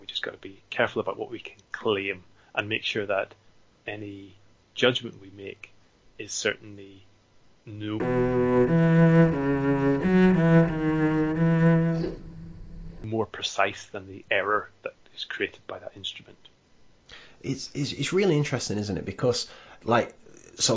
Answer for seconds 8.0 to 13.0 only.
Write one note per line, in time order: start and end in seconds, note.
8.00 8.67 B2
8.67 9.32 E3
9.32 9.99 C#3
10.03 10.34 F#3
10.34 10.68 E3
10.68 11.35 D#3
11.35 12.02 E3